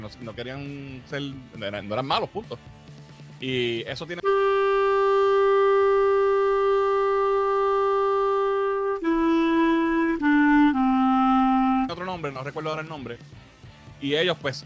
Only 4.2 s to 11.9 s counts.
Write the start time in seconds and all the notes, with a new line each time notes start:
4.23 G4
9.01 E4
10.19 D4
10.72 C4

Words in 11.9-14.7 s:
otro nombre, no recuerdo ahora el nombre. Y ellos, pues,